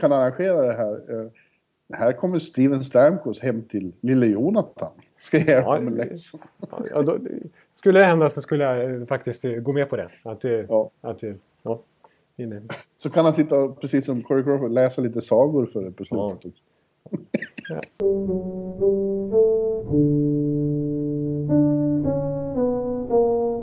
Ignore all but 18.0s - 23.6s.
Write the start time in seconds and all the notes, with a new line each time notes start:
18.00 G3
18.26 F#3
18.79 G3
19.31 A3
19.89 D3
21.48 D4
22.04 C#4
22.55 B3
23.09 A#3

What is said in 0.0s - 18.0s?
kan arrangera det här här kommer Steven Stamkos hem till lille Jonathan. Ska jag hjälpa ja, med läxan. Ja, då, skulle det hända så skulle jag eh, faktiskt eh, gå med på det. Att, eh, ja. Att, ja, så kan han sitta precis som Corey Crawford, läsa lite sagor för det på slutet ja. ja.